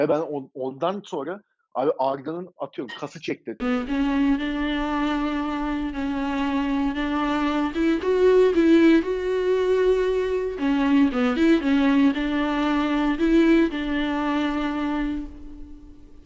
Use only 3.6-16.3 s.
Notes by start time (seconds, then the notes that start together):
3.60 B3
3.88 C#4
4.38 D4
5.93 C#4
6.95 D4
7.74 E4
8.01 F#4
8.54 E4
9.02 F#4
10.58 C#4
11.12 B3
11.36 E4
11.61 C#4
12.14 D4
13.18 E4
13.70 D4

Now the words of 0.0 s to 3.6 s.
Ve ben ondan sonra abi Arda'nın atıyorum kası çekti.